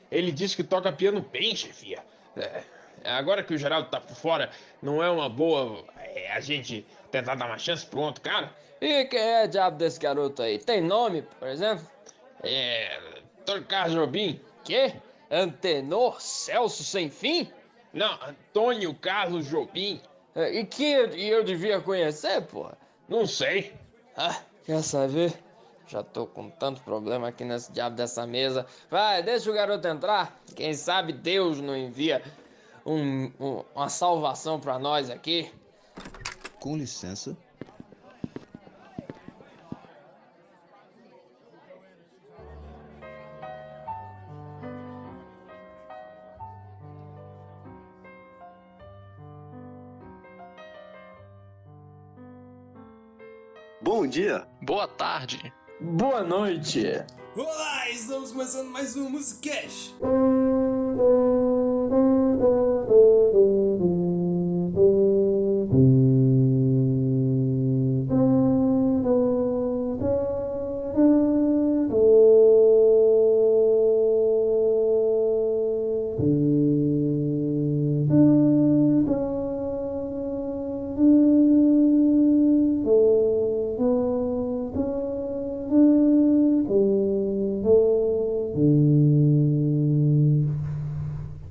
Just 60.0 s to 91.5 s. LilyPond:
\new Staff \with { instrumentName = "tuba" } { \time 4/4 \tempo 4 = 63 c'4 b4 c'8 b8 a8 g8 | f4 g4 c2~ | c8 c'4 b4 cis'4 d'8~ | d'8 a2.~ a8~ |
a4 d2 d'4 | cis'2 d'2 | a4 b4 cis'4 d'4 | g4 a4 d2 | }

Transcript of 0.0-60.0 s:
Ele disse que toca piano bem, chefia. É, agora que o Geraldo tá por fora, não é uma boa é, a gente tentar dar uma chance pro outro cara? E quem é diabo desse garoto aí? Tem nome, por exemplo? É. Antônio Carlos Jobim. Quê? Antenor Celso Sem Fim? Não, Antônio Carlos Jobim. É, E que eu, eu devia conhecer, porra? Não sei. Ah, quer saber? Já tô com tanto problema aqui nesse diabo dessa mesa. Vai, deixa o garoto entrar. Quem sabe Deus não envia um- um- uma salvação pra nós aqui. Com licença. Bom dia! Boa tarde. Boa noite. Olá, estamos começando mais um Musicast.